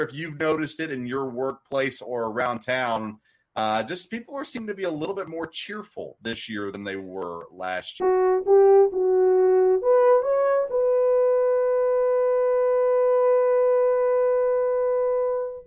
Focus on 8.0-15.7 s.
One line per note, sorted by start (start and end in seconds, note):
8.00 8.44 F#4
8.46 8.91 G4
8.92 9.82 F#4
9.82 10.22 B4
10.22 10.67 C#5
10.69 15.66 B4